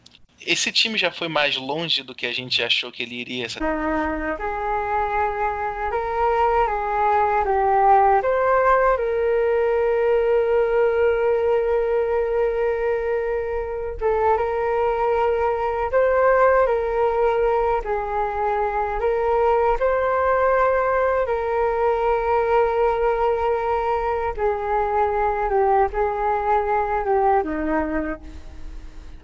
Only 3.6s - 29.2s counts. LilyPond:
\new Staff \with { instrumentName = "flute" } { \time 4/4 \tempo 4 = 78 dis'4 gis'2 ais'4 | gis'4 g'4 c''4 ais'4~ | ais'1~ | ais'4. a'8 ais'2 |
c''4 ais'4. gis'4. | ais'4 c''2 ais'4~ | ais'2. gis'4~ | gis'8 g'8 gis'4. g'8 dis'4 | }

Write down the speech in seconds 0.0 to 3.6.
esse time já foi mais longe do que a gente achou que ele iria essa